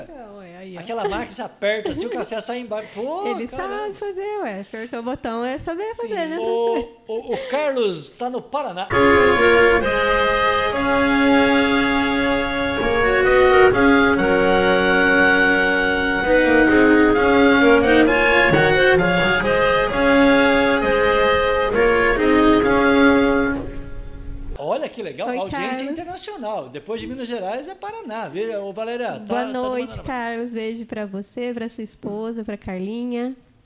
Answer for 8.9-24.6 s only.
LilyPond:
<<
  \new Staff \with { instrumentName = "oboe" } { \time 4/4 \tempo 4 = 131 cis''2 dis''2 | f''1~ | f''8 cis''4 dis''4 f''4 fis''8~ | fis''1~ |
fis''2 f''4. fis''8 | gis''4 fis''4 f''4 dis''4 | f''2 dis''2 | cis''4 dis''4 f''2 | }
  \new Staff \with { instrumentName = "clarinet" } { \time 4/4 gis'4 ais'4 c''2 | cis''1~ | cis''4. b'8 ais'8 gis'4 ais'8~ | ais'1 |
b'4 gis'2 ais'8 c''8 | cis''4. c''8 cis''4 c''4 | cis''2 c''2 | ais'4 gis'2. | }
  \new Staff \with { instrumentName = "cello" } { \time 4/4 f'2 gis'2~ | gis'1~ | gis'4 fis'4. cis'4.~ | cis'1 |
dis'2 cis'4. dis'8 | f'4 fis'4 gis'2~ | gis'1 | f'4 dis'4 cis'2 | }
  \new Staff \with { instrumentName = "double bass" } { \time 4/4 cis'8 c'8 ais4 gis2 | cis'1~ | cis'8 ais4 b4 cis'4 fis8~ | fis1 |
b8 ais8 c'4 cis'4 ais4~ | ais4 dis4 f8 fis8 gis4 | cis'2 gis2 | ais4 c'4 cis'2 | }
>>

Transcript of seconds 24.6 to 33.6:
Olha que legal, Oi, audiência Carlos. internacional. Depois de Minas Gerais é Paraná. Vê, ô, Valéria, tá, Boa tá noite, tá Carlos. Beijo para você, para sua esposa, para Carlinha.